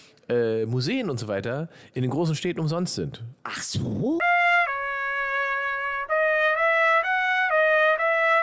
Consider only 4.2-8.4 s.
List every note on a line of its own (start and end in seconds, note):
4.20 4.66 F5
4.66 6.07 C#5
6.09 6.55 D#5
6.55 7.02 E5
7.03 7.50 F#5
7.50 7.97 D#5
7.98 8.43 E5